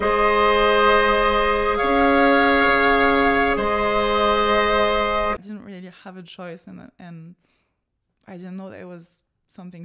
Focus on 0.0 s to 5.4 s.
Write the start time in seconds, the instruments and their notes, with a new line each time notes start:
0.00 bassoon G#3, clarinet G#4, oboe C5, flute D#5
1.76 oboe C#5, flute F5
1.82 bassoon C#4
2.67 bassoon C#3
3.56 bassoon G#3, oboe C5, flute D#5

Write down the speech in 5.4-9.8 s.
didn't really have a choice, and and I didn't know that it was something